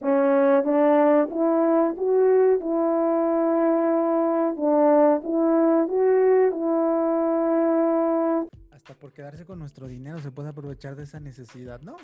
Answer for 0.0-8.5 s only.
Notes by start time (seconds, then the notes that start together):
0.01 C#4
0.63 D4
1.30 E4
1.97 F#4
2.60 E4
4.56 D4
5.23 E4
5.88 F#4
6.51 E4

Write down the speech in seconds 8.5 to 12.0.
hasta por quedarse con nuestro dinero se puede aprovechar de esa necesidad, ¿no?